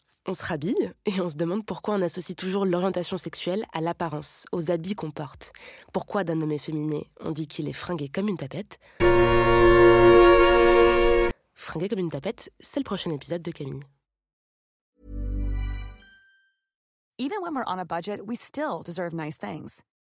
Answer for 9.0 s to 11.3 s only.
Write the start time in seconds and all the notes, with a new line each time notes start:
9.00 A#2 F4 A#4 C#5
10.13 A#3